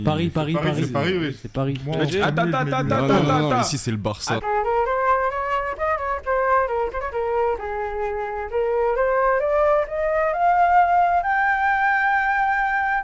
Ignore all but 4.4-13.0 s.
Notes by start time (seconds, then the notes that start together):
4.41 G#4
4.64 A#4
4.85 C5
5.30 C#5
5.77 D#5
5.97 C#5
6.25 C5
6.67 A#4
6.92 C5
7.00 C#5
7.11 A#4
7.58 G#4
8.50 A#4
8.96 C5
9.40 D5
9.87 D#5
10.33 F5
11.23 G5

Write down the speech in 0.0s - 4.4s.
Paris, Paris, Paris, Paris. c'est Paris, oui. C'est Paris. Moi, Attends, attends, attends, attends, attends, non, ici c'est le Barça.